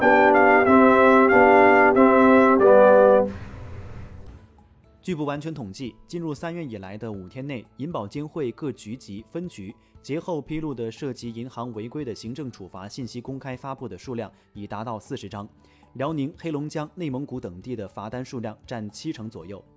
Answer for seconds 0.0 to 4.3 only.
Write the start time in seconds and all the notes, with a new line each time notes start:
0.00 B3 D4 G4 G5
0.33 F5
0.65 C4 E5
1.28 B3 D4 F5
1.94 C4 E5
2.59 G3 B3 D5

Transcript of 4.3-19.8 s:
据不完全统计，进入三月以来的五天内，银保监会各局级分局节后披露的涉及银行违规的行政处罚信息公开发布的数量已达到四十张。辽宁、黑龙江、内蒙古等地的罚单数量占七成左右。